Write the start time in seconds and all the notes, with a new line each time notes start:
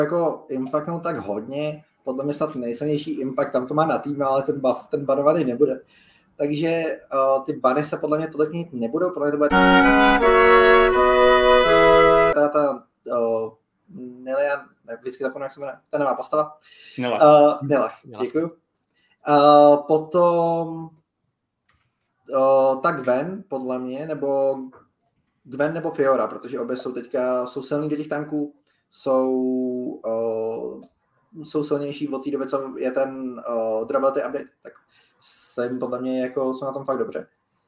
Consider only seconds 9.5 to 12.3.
9.50 F#3 C#4 A#4 F#5
9.83 G#3 B4
10.18 A#3 F#4 C#5 E5
10.91 B3 B4 D#5
11.63 E3 G#4 E5